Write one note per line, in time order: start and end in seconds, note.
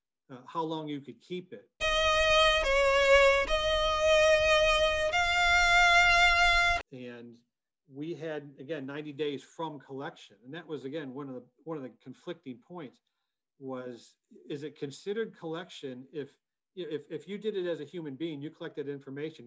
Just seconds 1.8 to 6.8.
1.80 2.63 D#5
2.63 3.47 C#5
3.47 5.11 D#5
5.11 6.78 F5